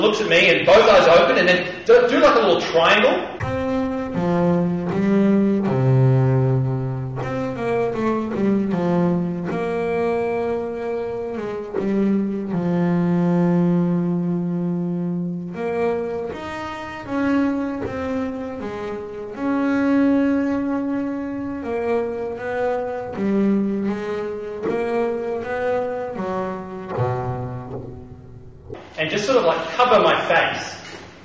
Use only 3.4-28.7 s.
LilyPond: \new Staff \with { instrumentName = "double bass" } { \time 4/4 \tempo 4 = 79 c'4 f4 g4 c4~ | c4 c'8 ais8 a8 g8 f4 | ais2~ ais8 gis8 g4 | f1 |
ais4 dis'4 cis'4 c'4 | gis4 cis'2. | ais4 b4 g4 gis4 | ais4 b4 fis4 b,4 | }